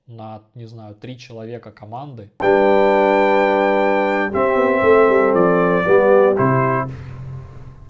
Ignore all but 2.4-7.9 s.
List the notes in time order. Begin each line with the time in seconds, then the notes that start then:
2.40 G3 D4 B4 G5
4.29 C4 G4 E5
4.55 B3
4.82 A3 A4
5.08 G3
5.33 F3 D5
5.84 G3 B3 G4
6.36 C3 E4 C5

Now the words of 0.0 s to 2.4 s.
на, не знаю, три человека команды,